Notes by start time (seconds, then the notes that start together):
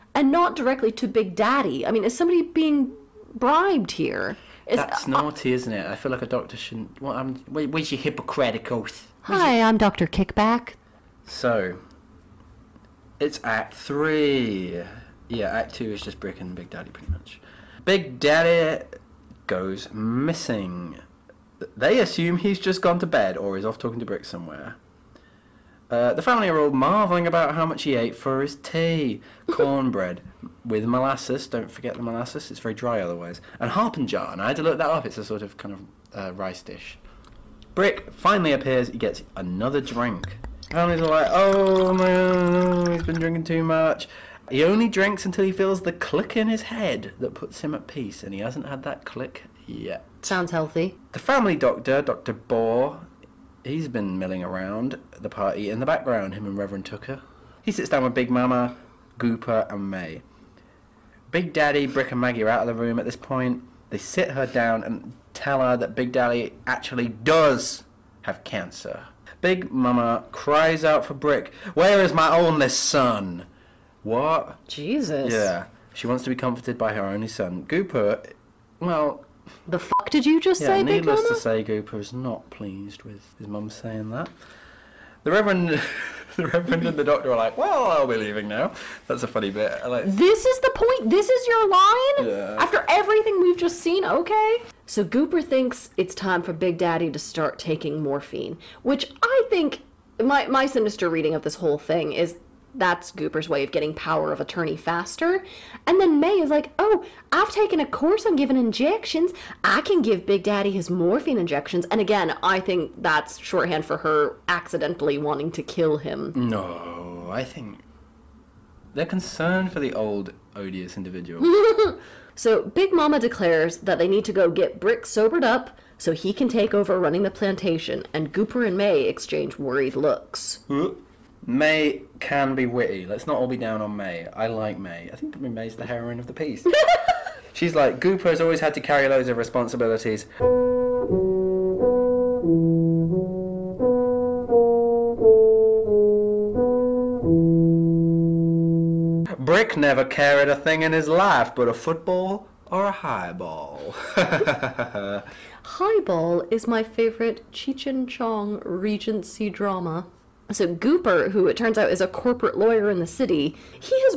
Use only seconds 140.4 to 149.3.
140.40 B3
141.09 F#3
141.79 B3
142.42 E3
143.10 F#3
143.79 B3
144.48 A#3
145.20 A3
145.85 G#3
146.54 B3
147.23 E3